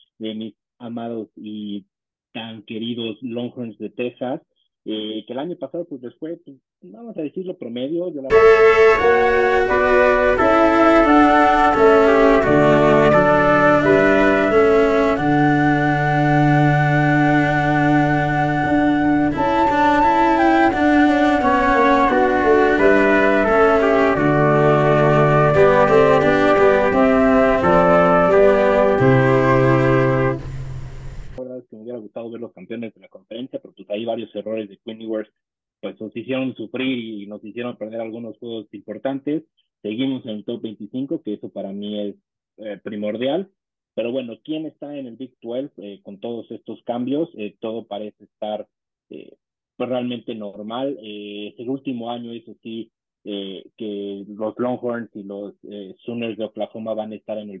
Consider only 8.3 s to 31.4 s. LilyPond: <<
  \new Staff \with { instrumentName = "flute" } { \time 4/4 \tempo 4 = 87 e''4 fis''4 d''4 e''4 | fis''4 e''4 d''2 | e''2 fis''2~ | fis''1 |
a''4. g''8 fis''2~ | fis''4 e''2 d''4~ | d''2. e''4 | d''2 c''2 | }
  \new Staff \with { instrumentName = "trumpet" } { \time 4/4 cis''2 b'4 a'4~ | a'4. g'8 fis'4 a'4 | b'4 a'2.~ | a'1~ |
a'2. cis''4 | fis'4 b'4 a'8 g'8 fis'4~ | fis'4 g'2. | a'4 g'2. | }
  \new Staff \with { instrumentName = "cello" } { \time 4/4 a'4 fis'2 e'4 | d'4 cis'4 a4 d'4~ | d'4 cis'4 d'2~ | d'1 |
e'8 d'8 e'4 d'4 cis'4 | d'2 cis'4 a4~ | a4 b8 c'8 d'8 b8 c'4~ | c'4 b4 e'2 | }
  \new Staff \with { instrumentName = "tuba" } { \time 4/4 a4 ais4 b4 cis'4 | d'4 a4 d4 fis4 | g4 a4 d2~ | d2. d'4 |
cis'2 d'8 cis'8 b8 ais8 | b8 a8 g4 a4 d4~ | d4 g8 a8 b8 g8 c'4 | f4 g4 c2 | }
>>